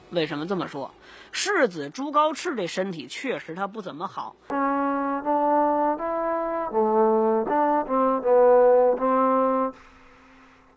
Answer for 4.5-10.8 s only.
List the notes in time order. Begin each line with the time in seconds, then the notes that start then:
4.50 C#4
5.23 D4
5.98 E4
6.71 A3
7.48 D4
7.86 C4
8.22 B3
8.98 C4